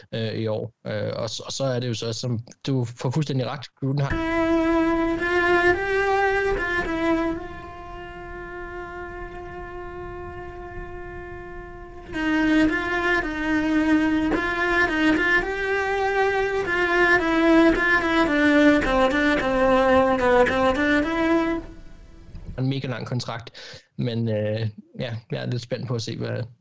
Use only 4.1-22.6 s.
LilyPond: \new Staff \with { instrumentName = "cello" } { \time 4/4 \tempo 4 = 110 e'2 f'4 g'4~ | g'8 f'8 e'4 f'2~ | f'1~ | f'2~ f'8. dis'4 f'16~ |
f'8. dis'2 f'4 dis'16~ | dis'16 f'8 g'2~ g'16 f'4 | e'4 f'8 e'8 d'4 c'8 d'8 | c'4. b8 c'8 d'8 e'4 | }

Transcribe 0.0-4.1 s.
øh, i år. Øh, og, og så er det jo så, som du får fuldstændig ret, Gruden har